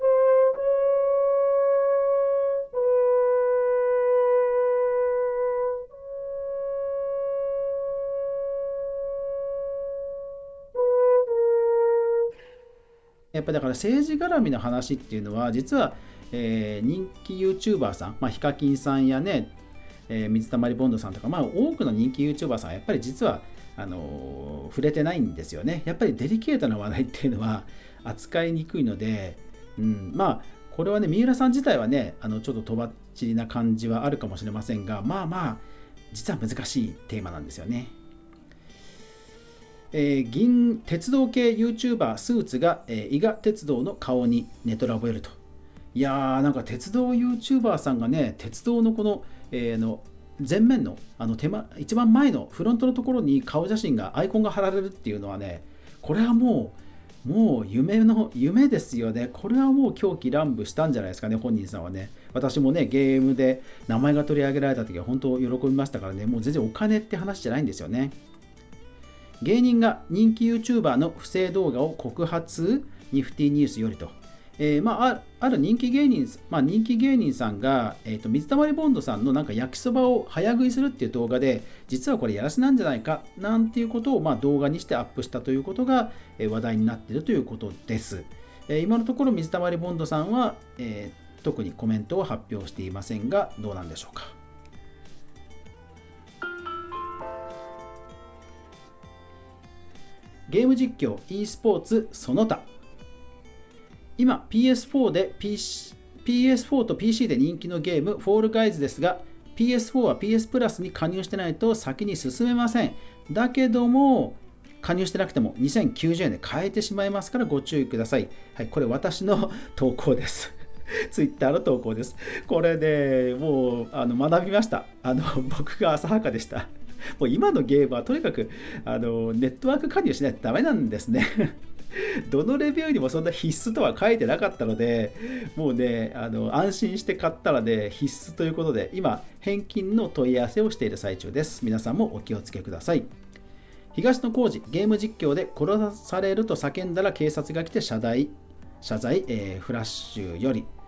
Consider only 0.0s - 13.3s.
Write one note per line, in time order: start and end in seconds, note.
0.00 0.54 C5
0.54 2.68 C#5
2.73 5.89 B4
5.89 10.71 C#5
10.74 11.27 B4
11.27 12.34 A#4